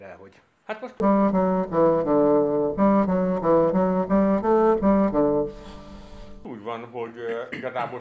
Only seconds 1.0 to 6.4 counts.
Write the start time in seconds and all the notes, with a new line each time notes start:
1.00 G3
1.32 F#3
1.71 E3
2.04 D3
2.76 G3
3.06 F#3
3.41 E3
3.72 F#3
4.09 G3
4.41 A3
4.81 G3
5.11 D3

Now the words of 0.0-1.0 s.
rá, hogy... Hát most